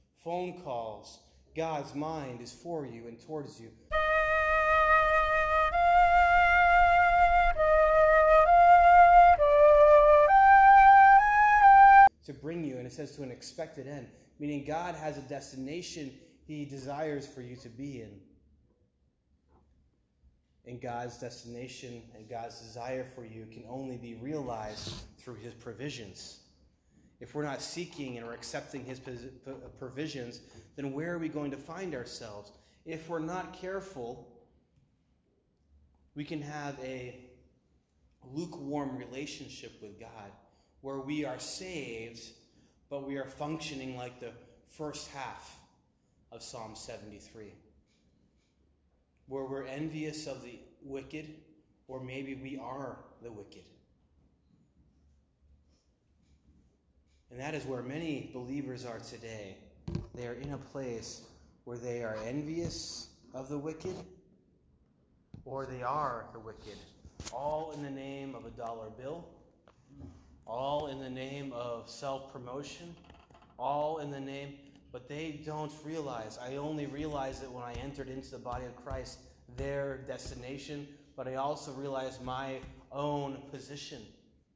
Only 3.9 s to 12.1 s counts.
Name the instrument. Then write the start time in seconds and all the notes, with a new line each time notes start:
flute
3.91 D#5
5.71 F5
7.55 D#5
8.45 F5
9.37 D5
10.27 G5
11.18 G#5
11.62 G5